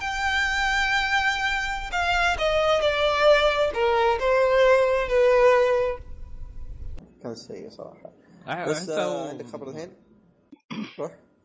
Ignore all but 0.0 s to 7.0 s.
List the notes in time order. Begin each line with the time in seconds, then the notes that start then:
0.00 G5
1.92 F5
2.38 D#5
2.81 D5
3.73 A#4
4.19 C5
5.08 B4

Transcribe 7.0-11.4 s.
كان سيء صراحة أح- بس آه عندك خبر الحين؟ روح